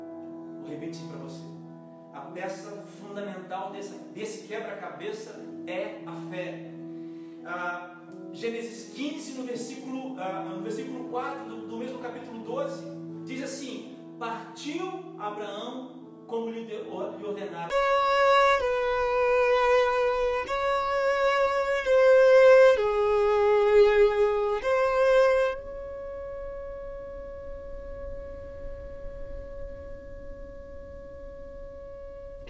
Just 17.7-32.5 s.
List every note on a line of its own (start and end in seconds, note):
17.70 18.60 C#5
18.60 20.45 B4
20.47 21.85 C#5
21.85 22.76 C5
22.76 24.61 G#4
24.62 25.54 C5
25.54 32.46 C#5